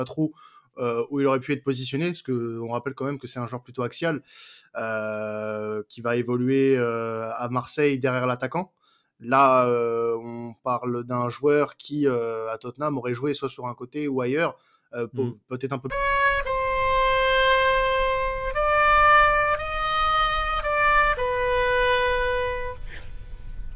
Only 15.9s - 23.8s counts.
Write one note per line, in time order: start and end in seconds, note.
15.90 16.43 C#5
16.45 18.54 C5
18.54 19.57 D5
19.57 20.63 D#5
20.63 21.15 D5
21.17 22.74 B4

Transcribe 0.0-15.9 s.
trop où il aurait pu être positionné, parce que on rappelle quand même que c'est un joueur plutôt axial qui va évoluer à Marseille derrière l'attaquant. Là, on parle d'un joueur qui à Tottenham aurait joué soit sur un côté ou ailleurs. Euh, mm. peut-être un peu